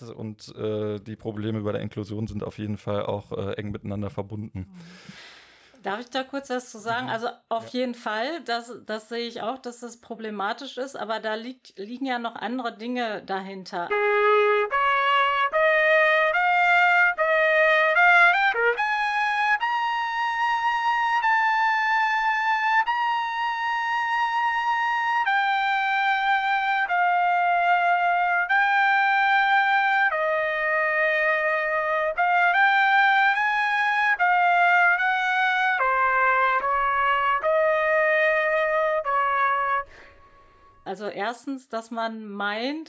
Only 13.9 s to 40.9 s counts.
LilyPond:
\new Staff \with { instrumentName = "trumpet" } { \time 4/4 \tempo 4 = 74 gis'4 cis''4 dis''4 f''4 | dis''4 f''8 g''16 ais'16 gis''4 ais''4~ | ais''4 a''2 ais''4~ | ais''2 g''2 |
f''2 g''2 | dis''2~ dis''8 f''8 g''4 | gis''4 f''4 fis''4 c''4 | cis''4 dis''2 cis''4 | }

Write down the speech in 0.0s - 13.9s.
und äh, die Probleme bei der Inklusion sind auf jeden Fall auch äh, eng miteinander verbunden. Darf ich da kurz was zu sagen? Mhm. Also auf ja. jeden Fall, das, das sehe ich auch, dass das problematisch ist, aber da liegt, liegen ja noch andere Dinge dahinter.